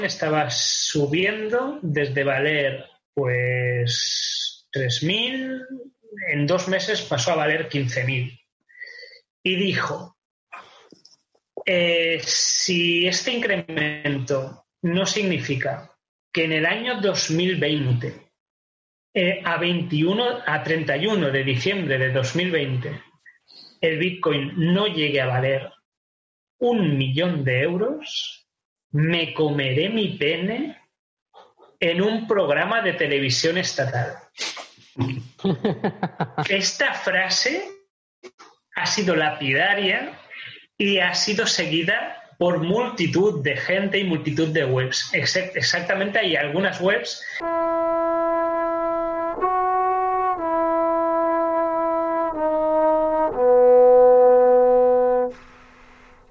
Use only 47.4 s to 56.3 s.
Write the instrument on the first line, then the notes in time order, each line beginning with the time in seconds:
trombone
47.40 E4
49.40 F#4
50.37 E4
52.34 D#4
53.34 B3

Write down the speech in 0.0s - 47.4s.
estaba subiendo desde valer pues 3.000, en dos meses pasó a valer 15.000. Y dijo, eh, si este incremento no significa que en el año 2020, eh, a, 21, a 31 de diciembre de 2020, el Bitcoin no llegue a valer un millón de euros, me comeré mi pene en un programa de televisión estatal. Esta frase ha sido lapidaria y ha sido seguida por multitud de gente y multitud de webs. Exactamente hay algunas webs